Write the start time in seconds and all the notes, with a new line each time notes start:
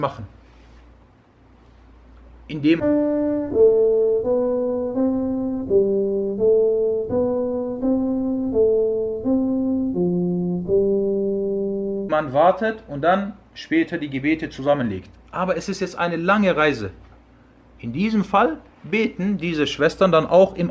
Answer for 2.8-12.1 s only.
2.80 D4
3.53 A3
4.23 B3
4.95 C4
5.68 G3
6.37 A3
7.09 B3
7.81 C4
8.52 A3
9.24 C4
9.94 F3
10.67 G3